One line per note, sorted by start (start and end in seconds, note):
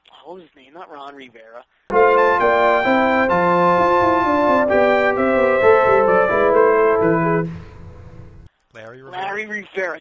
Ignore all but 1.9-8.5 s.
1.90 2.37 A3
1.90 2.82 F4
1.90 2.37 C5
1.90 2.17 F5
2.17 2.39 A5
2.39 2.85 A#3
2.39 2.84 D5
2.39 3.29 G5
2.83 3.30 C4
2.83 3.28 E4
2.83 4.22 C5
3.28 3.76 F3
3.28 4.67 F4
3.28 4.67 A5
3.77 4.00 F4
4.01 4.24 E4
4.24 4.47 D4
4.24 5.16 D5
4.47 4.70 C4
4.68 5.17 B3
4.68 5.61 G4
4.68 5.15 G5
5.16 5.35 C4
5.16 6.30 C5
5.16 6.07 E5
5.35 5.58 B3
5.61 5.85 A3
5.61 6.28 A4
5.86 6.07 G3
6.07 6.30 F#3
6.07 6.53 D5
6.28 6.51 G#3
6.28 7.44 E4
6.28 6.75 B4
6.51 6.98 A3
6.51 7.01 C5
6.75 7.21 A4
7.01 7.47 E3
7.01 7.47 B4
7.22 7.45 G#4